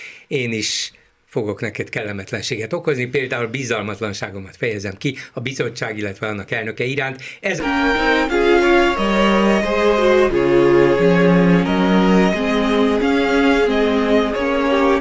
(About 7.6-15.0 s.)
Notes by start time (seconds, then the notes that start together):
7.60 A#3 C#4 A#4 G5
7.94 C4 D#4
8.29 C#4 F4 G#4 F5
8.61 C#5
8.95 G3 A#4 D#5
9.62 G#3 G#4 C5
9.97 F#4
10.30 C#3 F4 G#4 C#5
10.98 F3 C#4
11.64 F#3 A#4 D#5
12.32 G#3 C4 G#4
13.00 C#4 F5
13.65 G#3 C4 D#5
14.33 A#3 C#4 C#5
14.69 G4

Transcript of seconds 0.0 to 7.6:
én is fogok neked kellemetlenséget okozni, például bizalmatlanságomat fejezem ki a bizottság, illetve annak elnöke iránt. Ez